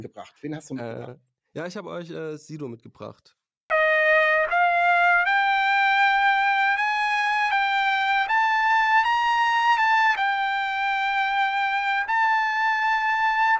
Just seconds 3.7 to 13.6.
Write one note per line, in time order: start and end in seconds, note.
3.70 4.46 D#5
4.50 5.25 F5
5.25 6.77 G5
6.77 7.51 G#5
7.51 8.27 G5
8.28 9.04 A5
9.04 9.78 A#5
9.78 10.16 A5
10.16 12.06 G5
12.07 13.59 A5